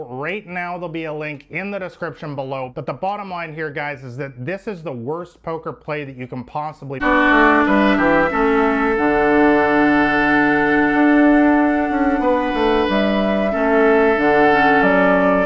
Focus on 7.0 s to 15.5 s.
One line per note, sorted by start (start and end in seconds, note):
7.00 7.30 B3
7.00 8.28 D4
7.00 7.64 F#4
7.00 7.65 D5
7.30 7.63 A3
7.65 7.97 G3
7.65 7.97 B4
7.65 8.96 E5
7.97 8.30 E3
7.97 8.29 G4
8.29 8.97 A3
8.29 8.95 C#4
8.29 12.21 A4
8.96 10.93 D3
8.96 13.51 D4
8.96 12.88 F#5
10.93 11.89 D4
11.89 12.19 C#4
12.19 12.51 B3
12.19 13.51 B4
12.53 12.86 A3
12.89 13.54 G3
12.89 14.19 E5
13.51 14.17 A3
13.51 14.16 C#4
13.51 15.46 A4
14.16 14.81 D3
14.16 14.48 D4
14.16 14.82 F#5
14.51 15.46 C#4
14.81 15.46 F#3
14.81 15.46 D5